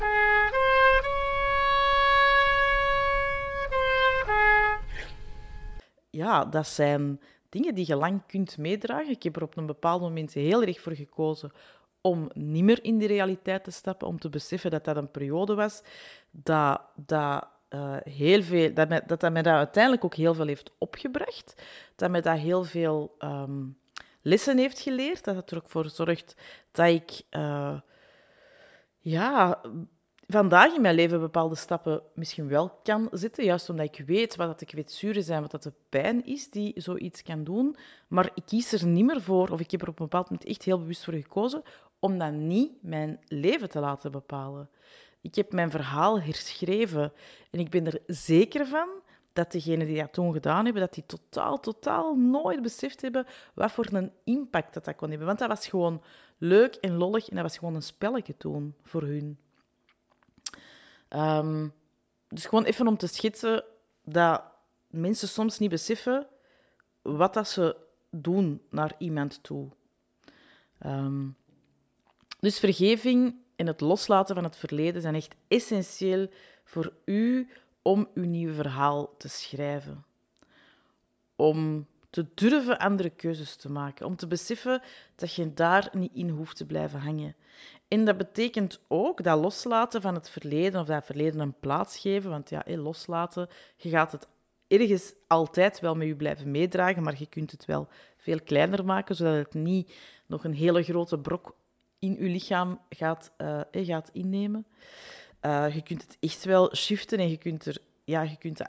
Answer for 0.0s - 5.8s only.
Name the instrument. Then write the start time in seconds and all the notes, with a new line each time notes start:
oboe
0.00 G#4
0.52 C5
1.02 C#5
3.71 C5
4.27 G#4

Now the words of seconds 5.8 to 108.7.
Ja, dat zijn dingen die je lang kunt meedragen. Ik heb er op een bepaald moment heel erg voor gekozen om niet meer in die realiteit te stappen, om te beseffen dat dat een periode was dat, dat uh, heel veel, dat, mij, dat dat dat uiteindelijk ook heel veel heeft opgebracht. Dat mij dat heel veel um, lessen heeft geleerd. Dat het er ook voor zorgt dat ik uh, ja, vandaag in mijn leven bepaalde stappen misschien wel kan zetten. Juist omdat ik weet wat dat de kwetsuren zijn, wat dat de pijn is die zoiets kan doen. Maar ik kies er niet meer voor, of ik heb er op een bepaald moment echt heel bewust voor gekozen, om dat niet mijn leven te laten bepalen. Ik heb mijn verhaal herschreven en ik ben er zeker van dat degenen die dat toen gedaan hebben, dat die totaal, totaal nooit beseft hebben wat voor een impact dat dat kon hebben. Want dat was gewoon leuk en lollig en dat was gewoon een spelletje toen voor hun. Um, dus gewoon even om te schetsen dat mensen soms niet beseffen wat dat ze doen naar iemand toe. Um, dus vergeving en het loslaten van het verleden zijn echt essentieel voor u om uw nieuw verhaal te schrijven. Om te durven andere keuzes te maken. Om te beseffen dat je daar niet in hoeft te blijven hangen. En dat betekent ook dat loslaten van het verleden, of dat verleden een plaats geven. Want ja, loslaten, je gaat het ergens altijd wel met je blijven meedragen, maar je kunt het wel veel kleiner maken, zodat het niet nog een hele grote brok in je lichaam gaat, uh, gaat innemen. Uh, je kunt het echt wel shiften en je kunt, er, ja, je kunt dat